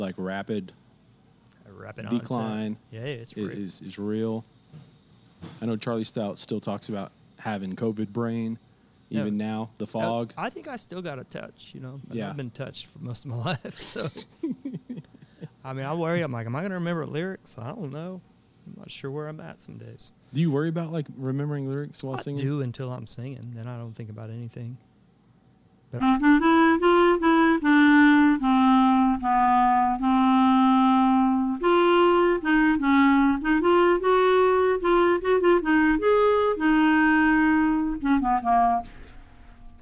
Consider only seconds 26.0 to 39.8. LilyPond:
\new Staff \with { instrumentName = "clarinet" } { \time 4/4 \tempo 4 = 150 c'8 d'8 e'4 f'4 e'4 | d'2 c'2 | b2 c'2~ | c'2 f'2 |
dis'4 cis'4. dis'8 f'4 | fis'2 f'4 fis'8 f'8 | dis'4 gis'4. dis'4.~ | dis'2 cis'8 b8 ais4 | }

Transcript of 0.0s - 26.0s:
like rapid rapid. Decline Yeah, it's i- great. is is real. I know Charlie Stout still talks about having COVID brain, Yeah. even now. The fog. I think I still got a touch. You know, yeah. I've been touched for most of my life. So, I mean, I worry. I'm like, am I gonna remember lyrics? I don't know. I'm not sure where I'm at some days. Do you worry about like remembering lyrics while I singing? do until I'm singing, then I don't think about anything. But